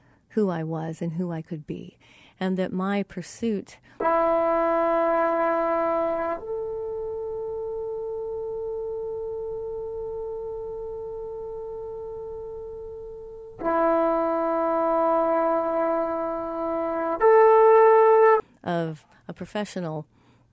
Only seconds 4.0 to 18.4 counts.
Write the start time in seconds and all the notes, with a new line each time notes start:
4.00 E4
6.38 A4
13.60 E4
17.19 A4